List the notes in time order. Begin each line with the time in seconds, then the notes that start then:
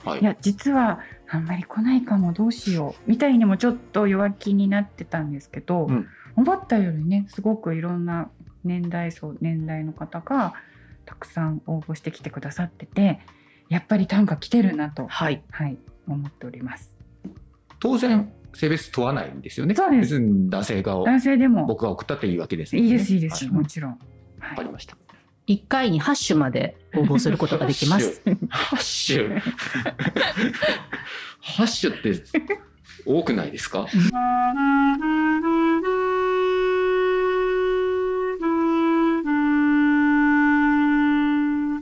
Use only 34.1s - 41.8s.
34.10 B3
34.53 C#4
34.98 D#4
35.40 E4
35.81 F#4
38.39 E4
39.23 D4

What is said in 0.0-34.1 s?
ね。はいい。や、実はあんまり来ないかもどうしようみたいにもちょっと弱気になってたんですけど、うん思ったよりねすごくいろんな年代層年代の方がたくさん応募してきてくださっててやっぱり短歌来てるなと、はい。はい、思っております。当然、性別問わないんですよね。そうです別に男性が男性でも僕が送ったっていいわけですよね。いいですいいです、はいもちろん。わはいかりました。1回に8種まで応募することができます。ハッシュ。ハッシュって多くないですか？